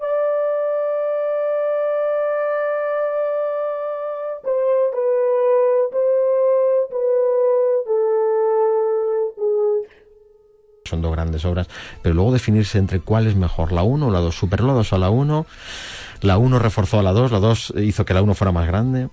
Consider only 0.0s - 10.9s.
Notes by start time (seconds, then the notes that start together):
0.00 D5
4.44 C5
4.93 B4
5.92 C5
6.91 B4
7.86 A4
9.37 G#4